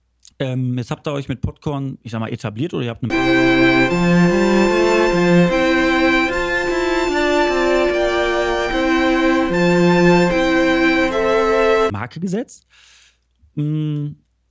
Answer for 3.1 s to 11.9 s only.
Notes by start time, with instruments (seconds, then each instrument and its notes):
3.10 cello C3, viola E4, violin C5 G5
3.88 cello F3, viola F4, violin A5
4.30 cello G3
4.69 cello A3
5.12 cello F3
5.49 cello C4, viola E4, violin G5
6.28 cello F4, viola F4, violin A5
6.70 cello E4
7.08 cello D4, violin D5
7.48 cello C4
7.89 cello A#3, violin G5
8.71 cello C4, viola E4, violin C5
9.49 cello F3, viola F4, violin A5
10.30 cello C4, viola E4, violin G5
11.10 viola A4, violin E5